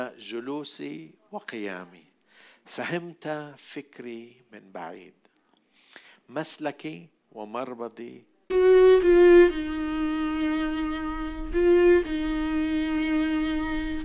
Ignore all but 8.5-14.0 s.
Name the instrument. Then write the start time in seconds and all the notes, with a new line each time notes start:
viola
8.50 F#4
9.02 F4
9.50 D#4
11.53 F4
12.04 D#4